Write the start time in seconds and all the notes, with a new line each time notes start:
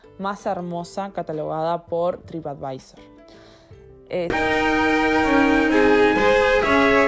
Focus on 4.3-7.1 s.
4.30 D#4 A#4 G5
5.24 C#4
5.67 C4 G#4 G#5
6.15 G#3 G#4 C5
6.62 C#4 C#5 E5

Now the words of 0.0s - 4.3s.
más hermosa catalogada por TripAdvisor. Eh,